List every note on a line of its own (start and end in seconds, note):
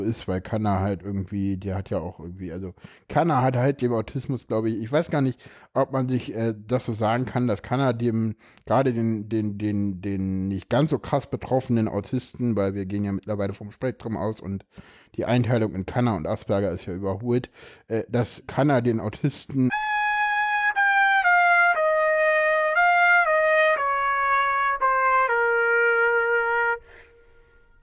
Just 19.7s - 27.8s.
19.70 20.72 G#5
20.74 21.23 G5
21.23 21.74 F5
21.75 22.75 D#5
22.75 23.25 F5
23.25 23.76 D#5
23.76 24.78 C#5
24.80 25.28 C5
25.28 26.80 A#4